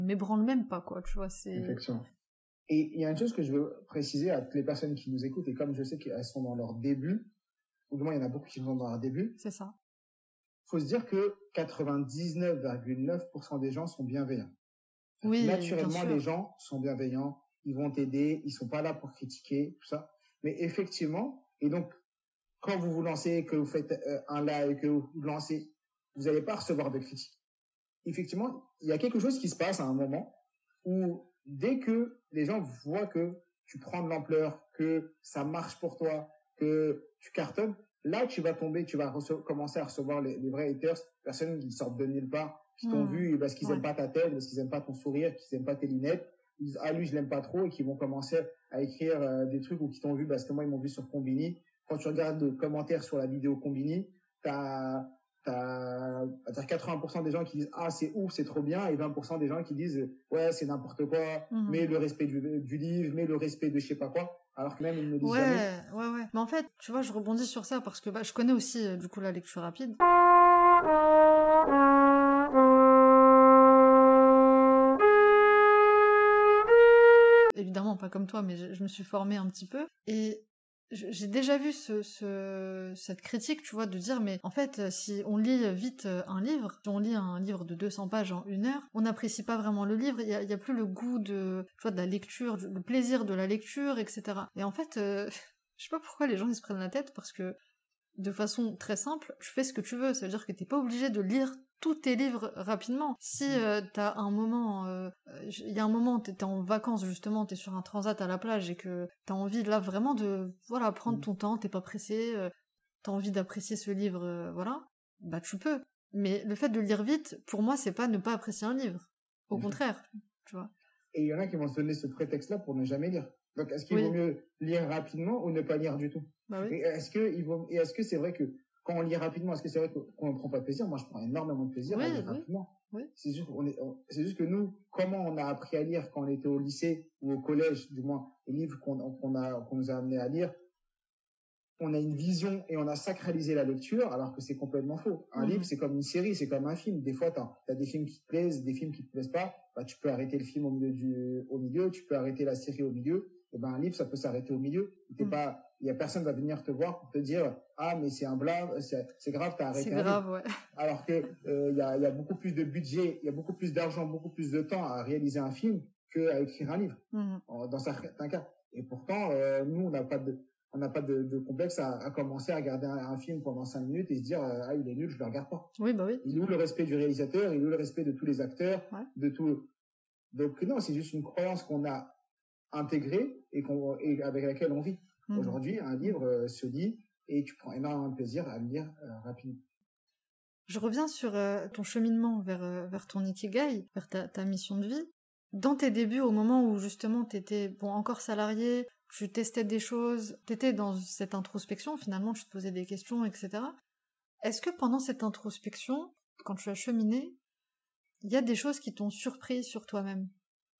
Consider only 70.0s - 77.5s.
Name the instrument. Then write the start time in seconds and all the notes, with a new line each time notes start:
trombone
70.00 F4
70.83 D#4
71.68 C#4
72.51 C4
74.99 G#4
76.67 A#4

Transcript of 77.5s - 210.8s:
Évidemment, pas comme toi, mais je, me suis formée un petit peu. Et j'ai déjà vu ce, ce, cette critique, tu vois, de dire, mais en fait, euh, si on lit vite euh, un livre, si on lit un livre de 200 pages en une heure, on n'apprécie pas vraiment le livre, il y a, y a, plus le goût de, tu vois, de la lecture, le plaisir de la lecture, etc. Et en fait, je sais pas pourquoi les gens ils se prennent la tête, parce que de façon très simple, tu fais ce que tu veux, ça veut dire que t'es pas obligé de lire tous tes livres rapidement. Si mm. euh, t'as un moment, euh, euh, y a un moment, t'es en vacances justement, t'es sur un transat à la plage et que t'as envie là vraiment de, voilà, prendre mm. ton temps, t'es pas pressé, euh, t'as envie d'apprécier ce livre, voilà, bah tu peux. Mais le fait de lire vite, pour moi, c'est pas ne pas apprécier un livre. Au mm. contraire, tu vois. Et il y en a qui vont se donner ce prétexte-là pour ne jamais lire. Donc, est-ce qu'il vaut mieux lire rapidement ou ne pas lire du tout? Bah oui. Est-ce que il vaut... est-ce que c'est vrai que quand on lit rapidement, est-ce que c'est vrai qu'on ne prend pas de plaisir Moi, je prends énormément de plaisir à lire rapidement. C'est juste, on est, c'est juste que nous, comment on a appris à lire quand on était au lycée ou au collège, du moins, les livres qu'on qu'on a, qu'on nous a amené à lire, on a une vision et on a sacralisé la lecture, alors que c'est complètement faux. Un livre, c'est comme une série, c'est comme un film. Des fois, t'as as des films qui te plaisent, des films qui te plaisent pas. Bah, tu peux arrêter le film au milieu du, au milieu, tu peux arrêter la série au milieu. Et ben, un livre, ça peut s'arrêter au milieu. T'es mhm. pas, il y a personne va venir te voir pour te dire ah mais c'est un blâme c'est grave t'as arrêté. C'est grave ouais. Alors que euh, il y, a, y a beaucoup plus de budget il y a beaucoup plus d'argent beaucoup plus de temps à réaliser un film que à écrire un livre mhm. dans certains cas. Et pourtant euh, nous on n'a pas de on n'a pas de, de, complexe à, à, commencer à regarder un, film pendant cinq minutes et se dire euh, ah il est nul je le regarde pas. Oui bah oui. Il est où le respect du réalisateur? Il est où le respect de tous les acteurs? De tout donc non c'est juste une croyance qu'on a intégrée et qu'on et avec laquelle on vit Mhm. Aujourd'hui, un livre euh, se lit et tu prends énormément de plaisir à le lire euh, rapidement. Je reviens sur euh, ton cheminement vers, vers ton ikigai, vers ta, ta mission de vie. Dans tes débuts, au moment où justement t'étais bon encore salarié, tu testais des choses, t'étais dans cette introspection, finalement tu te posais des questions, etc. Est-ce que pendant cette introspection, quand tu as cheminé, il y a des choses qui t'ont surpris sur toi-même?